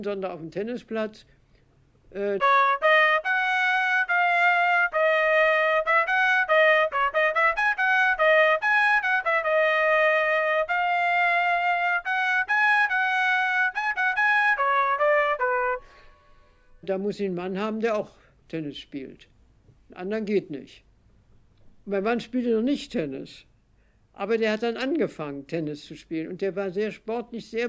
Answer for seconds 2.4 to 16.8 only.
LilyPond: \new Staff \with { instrumentName = "trumpet" } { \time 4/4 \tempo 4 = 143 cis''4 dis''4 fis''2 | f''2 dis''2~ | dis''16 e''8 fis''4 dis''4 cis''8 dis''8 e''16~ | e''16 gis''8 fis''4 dis''4 gis''4 fis''16~ |
fis''16 e''8 dis''2. f''16~ | f''2. fis''4 | gis''4 fis''2 gis''8 fis''8 | gis''4 cis''4 d''4 b'4 | }